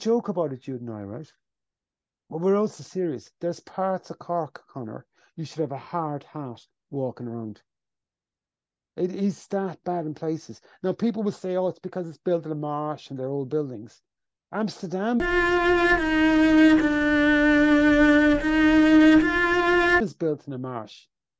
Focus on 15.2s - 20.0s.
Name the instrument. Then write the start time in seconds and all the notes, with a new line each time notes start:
cello
15.20 F4
15.97 D#4
16.80 D4
18.41 D#4
19.21 F4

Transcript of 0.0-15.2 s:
joke about it, Jude and I, right? But we're also serious. There's parts of Cork, Connor, you should have a hard hat walking around. It is that bad in places. Now, people will say, oh, it's because it's built in a marsh and they're old buildings. Amsterdam